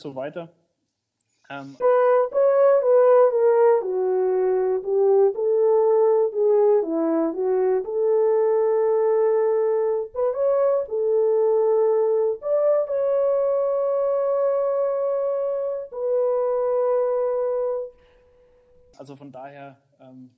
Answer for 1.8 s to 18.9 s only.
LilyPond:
\new Staff \with { instrumentName = "horn" } { \time 4/4 \tempo 4 = 119 b'4 cis''4 b'4 ais'4 | fis'2 g'4 a'4~ | a'4 gis'4 e'4 fis'4 | a'1~ |
a'8 b'8 cis''4 a'2~ | a'4 d''4 cis''2~ | cis''1 | b'1 | }